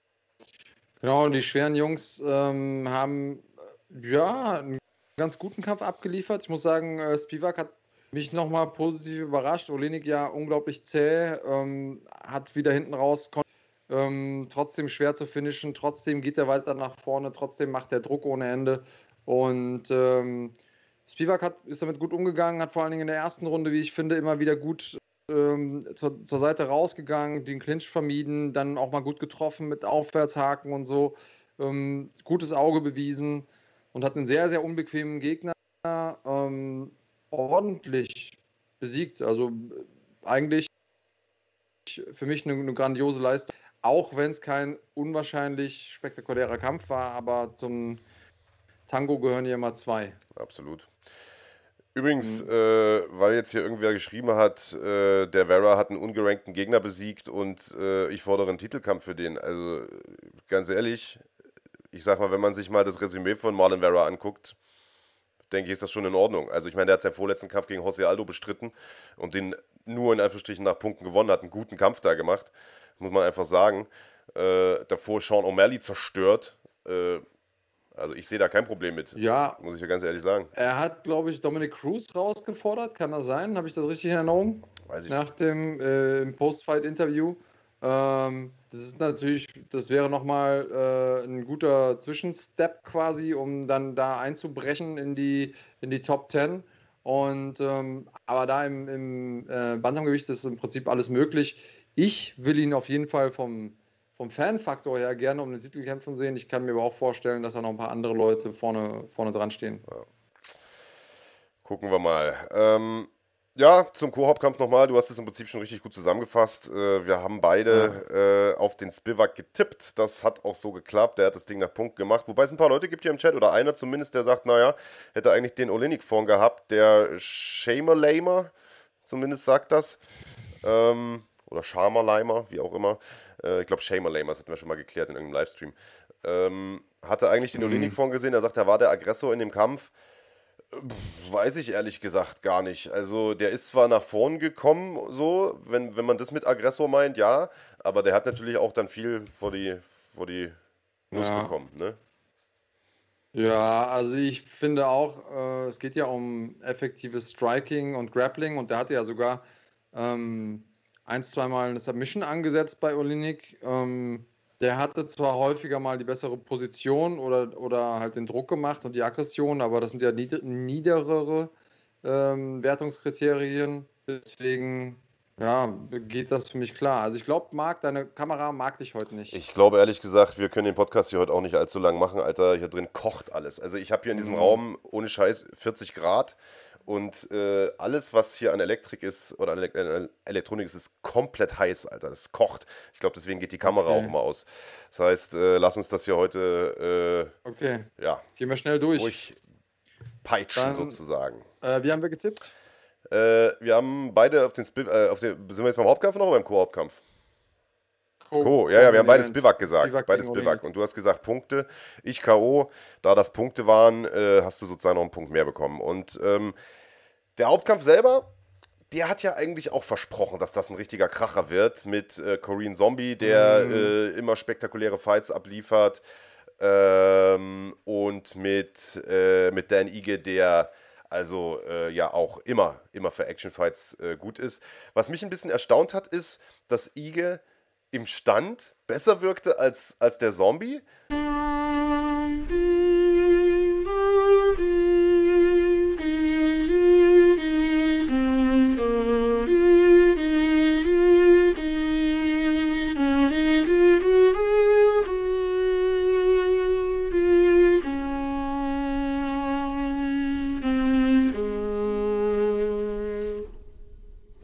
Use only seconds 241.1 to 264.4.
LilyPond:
\new Staff \with { instrumentName = "viola" } { \time 4/4 \tempo 4 = 86 d'2 f'2 | g'4 f'2 dis'4 | f'4 dis'4 c'4 ais4 | f'4 dis'4 f'4 dis'4~ |
dis'4 cis'8 dis'8 f'8 fis'8 gis'4 | fis'2. f'4 | cis'1 | c'4 gis2. | }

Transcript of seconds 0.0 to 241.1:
Genau, und die schweren Jungs ähm, haben ja einen ganz guten Kampf abgeliefert. Ich muss sagen, äh, Spivak hat mich nochmal positiv überrascht. Olenik ja unglaublich zäh, ähm, hat wieder hinten raus, ähm, trotzdem schwer zu finishen, trotzdem geht er weiter nach vorne, trotzdem macht er Druck ohne Ende. Und ähm, Spivak hat, ist damit gut umgegangen, hat vor allen Dingen in der ersten Runde, wie ich finde, immer wieder gut ähm, zur, zur Seite rausgegangen, den Clinch vermieden, dann auch mal gut getroffen mit Aufwärtshaken und so. Ähm, gutes Auge bewiesen und hat einen sehr, sehr unbequemen Gegner ähm, ordentlich besiegt. Also äh, eigentlich für mich eine, eine grandiose Leistung, auch wenn es kein unwahrscheinlich spektakulärer Kampf war, aber zum Tango gehören hier immer zwei. Absolut. Übrigens, äh, weil jetzt hier irgendwer geschrieben hat, äh, der Vera hat einen ungerankten Gegner besiegt und äh, ich fordere einen Titelkampf für den. Also ganz ehrlich, ich sag mal, wenn man sich mal das Resümee von Marlon Vera anguckt, denke ich, ist das schon in Ordnung. Also ich meine, der hat seinen vorletzten Kampf gegen José Aldo bestritten und den nur in Anführungsstrichen nach Punkten gewonnen, hat einen guten Kampf da gemacht, muss man einfach sagen. Äh, davor Sean O'Malley zerstört. Äh, also ich sehe da kein Problem mit, Ja, muss ich ja ganz ehrlich sagen. er hat, glaube ich, Dominic Cruz rausgefordert. Kann das sein? Habe ich das richtig in Erinnerung? Weiß ich Nach dem äh, Post-Fight-Interview. Ähm, das ist natürlich, das wäre nochmal äh, ein guter Zwischenstep quasi, um dann da einzubrechen in die, in die Top 10. Und ähm, aber da im, im äh, Bantamgewicht ist im Prinzip alles möglich. Ich will ihn auf jeden Fall vom, vom Fan-Faktor her gerne um den Titel kämpfen sehen. Ich kann mir aber auch vorstellen, dass da noch ein paar andere Leute vorne, vorne dran stehen. Gucken wir mal. Ähm, ja, zum Co-Hauptkampf nochmal. Du hast es im Prinzip schon richtig gut zusammengefasst. Äh, wir haben beide äh, auf den Spivak getippt. Das hat auch so geklappt. Der hat das Ding nach Punkt gemacht. Wobei es ein paar Leute gibt hier im Chat, oder einer zumindest, der sagt, naja, hätte eigentlich den Olinik vorn gehabt. Der Shamer-Lamer, zumindest sagt das. Ähm, oder Shamer-Lamer, wie auch immer. Äh, ich glaube, Shamer-Lamer, das hatten wir schon mal geklärt in irgendeinem Livestream. Ähm, hatte eigentlich den Olinik vorn gesehen. Er sagt, er war der Aggressor in dem Kampf. Weiß ich ehrlich gesagt gar nicht. Also der ist zwar nach vorn gekommen, so, wenn, wenn man das mit Aggressor meint, ja, aber der hat natürlich auch dann viel vor die, vor die Nuss Ja. bekommen, ne? Ja, also ich finde auch, äh, es geht ja um effektives Striking und Grappling und der hatte ja sogar ähm, ein, zweimal eine Submission angesetzt bei Olinik. Ähm, der hatte zwar häufiger mal die bessere Position oder, oder halt den Druck gemacht und die Aggression, aber das sind ja nied niederere ähm, Wertungskriterien. Deswegen, ja, geht das für mich klar. Also ich glaube, Marc, deine Kamera mag dich heute nicht. Ich glaube ehrlich gesagt, wir können den Podcast hier heute auch nicht allzu lang machen, Alter. Hier drin kocht alles. Also ich habe hier in diesem Raum ohne Scheiß 40 Grad und äh, alles, was hier an Elektrik ist oder an Elek äh, Elektronik ist, ist komplett heiß, Alter. Das kocht. Ich glaube, deswegen geht die Kamera Okay. auch immer aus. Das heißt, äh, lass uns das hier heute, Okay, äh, ja, gehen wir schnell durch. ruhig peitschen Dann- sozusagen. Äh, wie haben wir getippt? Äh, wir haben beide auf den, Spi äh, auf den, sind wir jetzt beim Hauptkampf noch oder beim Co-Hauptkampf? Co, ja, ja, wir haben beide Spivak gesagt. Spivak beide gegen Spivak. Olenek. Und du hast gesagt Punkte. Ich K.O. Da das Punkte waren, hast du sozusagen noch einen Punkt mehr bekommen. Und ähm, der Hauptkampf selber, der hat ja eigentlich auch versprochen, dass das ein richtiger Kracher wird mit äh, Korean Zombie, der Mhm. äh, immer spektakuläre Fights abliefert. Ähm, und mit, äh, mit Dan Ige, der also äh, ja auch immer, immer für Actionfights äh, gut ist. Was mich ein bisschen erstaunt hat, ist, dass Ige im Stand besser wirkte als, als der Zombie